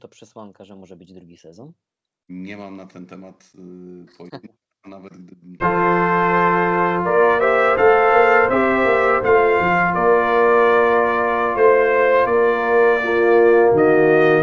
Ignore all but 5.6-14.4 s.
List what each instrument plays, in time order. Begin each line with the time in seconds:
5.60 tuba F3, trombone F4, horn A4, trumpet C5
7.04 tuba A#3, horn A#4, trumpet D5
7.39 trombone G4, horn C5, trumpet E5
7.76 tuba A3, trombone A4, trumpet F5
8.12 tuba A#3
8.49 tuba C4, trombone G4, trumpet E5
8.84 tuba A#3
9.22 tuba A3, trombone F4, trumpet F5
9.60 tuba F3
9.94 tuba A#3, horn A#4, trumpet D5
11.55 tuba A3, horn C5, trumpet C5
12.25 tuba A#3, horn A#4, trumpet D5
13.02 trombone A#3, horn F4
13.70 tuba D#3, horn F#4
13.76 trumpet D#5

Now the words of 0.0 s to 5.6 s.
to przesłanka, że może być drugi sezon? Nie mam na ten temat y, pojęcia. Nawet gdybym